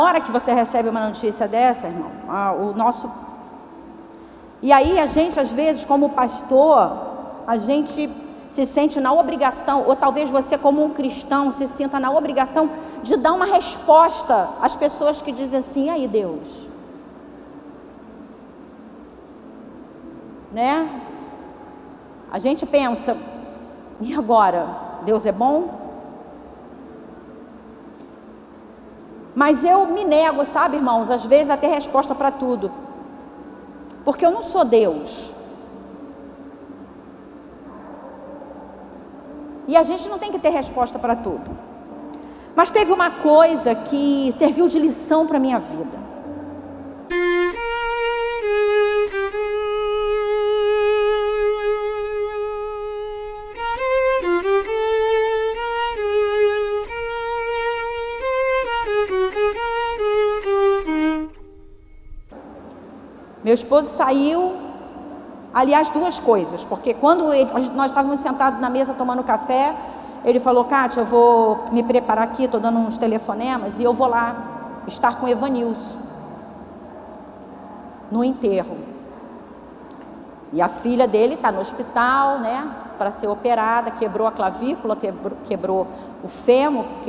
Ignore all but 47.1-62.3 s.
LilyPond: \new Staff \with { instrumentName = "violin" } { \time 4/4 \tempo 4 = 135 f'4 ais'2 gis'4~ | gis'8 g'8 gis'2.~ | gis'1~ | gis'2~ gis'8 ais'8 c''4 |
f'8 g'8 a'2 ais'4 | gis'2 ais'2~ | ais'4 c''4 ais'8 gis'8 fis'8 gis'8 | ais'4 gis'4 g'4 dis'4 | }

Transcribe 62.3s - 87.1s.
Meu esposo saiu, aliás, duas coisas, porque quando ele, nós estávamos sentados na mesa tomando café, ele falou: Kátia, eu vou me preparar aqui, estou dando uns telefonemas e eu vou lá estar com Evanilson no enterro. E a filha dele está no hospital, né? para ser operada, quebrou a clavícula, quebrou, quebrou o fêmur,